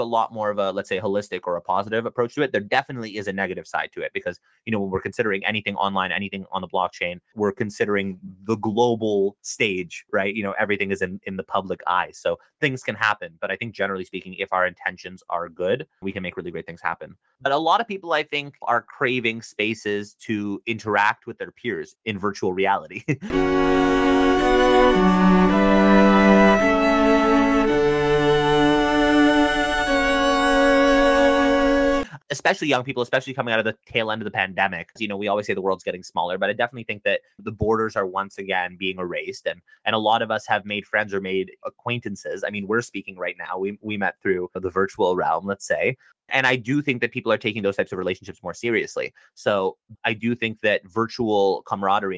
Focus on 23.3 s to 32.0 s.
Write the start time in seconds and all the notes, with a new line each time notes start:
23.30 A#3 C#4 F#4 F#5
24.37 B3 D4
24.94 F#3
25.49 G3 B4 E5
26.58 A3 C#4 A4
27.66 D3 D4 F#5
28.79 D4
29.85 A#3 C#4 C#5